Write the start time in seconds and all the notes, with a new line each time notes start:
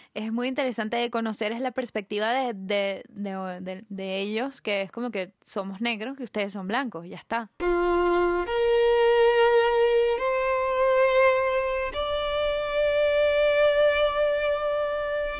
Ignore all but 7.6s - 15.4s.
7.60 F4
8.46 A#4
10.18 C5
11.93 D5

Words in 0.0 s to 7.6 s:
es muy interesante de conocer es la perspectiva de, de, de, ellos, que es como que somos negros y ustedes son blancos, ya está.